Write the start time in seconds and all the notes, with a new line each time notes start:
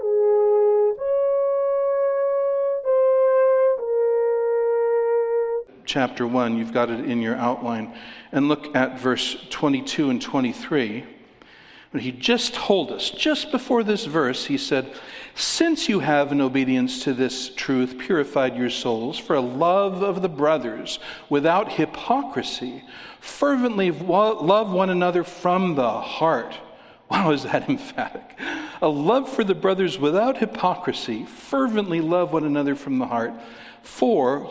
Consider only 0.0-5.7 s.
0.00 G#4
0.97 C#5
2.84 C5
3.78 A#4